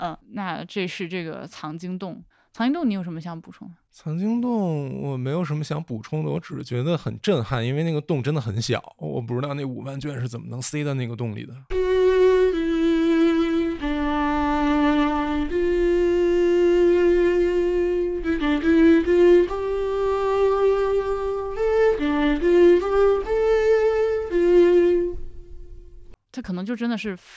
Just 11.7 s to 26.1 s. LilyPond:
\new Staff \with { instrumentName = "viola" } { \time 4/4 \tempo 4 = 143 fis'2 e'2~ | e'4 d'2.~ | d'4 f'2.~ | f'2.~ f'8 e'8 |
d'8 e'4 f'4 g'4.~ | g'2.~ g'8 a'8~ | a'8 d'4 f'4 g'4 a'8~ | a'2 f'2 | }